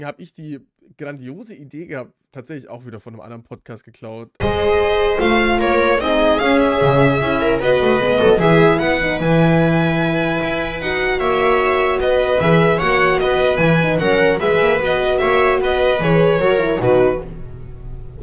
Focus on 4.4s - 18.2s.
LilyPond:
<<
  \new Staff \with { instrumentName = "violin" } { \time 4/4 \tempo 4 = 150 dis''2 f''4 cis''4 | dis''4 f''8 e''2~ e''8 | dis''2 e''4 fis''4 | gis''1 |
fis''4 e''2 dis''4 | e''4 fis''4 dis''4 gis''4 | fis''4 e''4 dis''4 e''4 | dis''4 cis''2 b'4 | }
  \new Staff \with { instrumentName = "viola" } { \time 4/4 c''2. ais'4 | gis'2.~ gis'8 ais'8 | b'4. a'8 gis'4 b'4~ | b'1~ |
b'4 cis''2 b'4~ | b'4 cis''4 b'2 | ais'4 b'2 cis''4 | b'2 ais'4 fis'4 | }
  \new Staff \with { instrumentName = "horn" } { \time 4/4 gis'2 f'2 | dis'4 cis'2 e'4 | fis'4 b4 e'4. dis'8 | e'1 |
fis'1 | gis'4 fis'2 e'8 dis'8 | cis'4 gis'4 fis'2~ | fis'4 gis'4 fis'8 e'8 dis'4 | }
  \new Staff \with { instrumentName = "double bass" } { \time 4/4 gis2 a4 ais4 | c'4 cis'4 cis4 cis'4 | b8 a8 gis8 fis8 e4 b4 | e2. e'4 |
dis'4 ais2 b4 | e4 ais4 b4 e4 | fis4 gis8 ais8 b4 ais4 | b4 e4 fis4 b,4 | }
>>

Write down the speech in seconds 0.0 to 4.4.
habe ich die grandiose Idee gehabt, tatsächlich auch wieder von einem anderen Podcast geklaut,